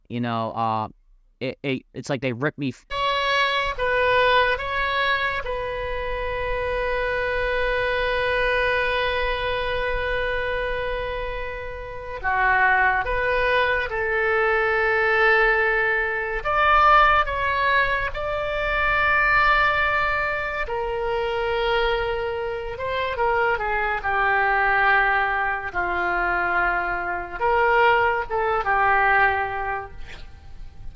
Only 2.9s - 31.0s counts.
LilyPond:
\new Staff \with { instrumentName = "oboe" } { \time 4/4 \tempo 4 = 71 cis''4 b'4 cis''4 b'4~ | b'1~ | b'2. fis'4 | b'4 a'2. |
d''4 cis''4 d''2~ | d''4 ais'2~ ais'8 c''8 | ais'8 gis'8 g'2 f'4~ | f'4 ais'4 a'8 g'4. | }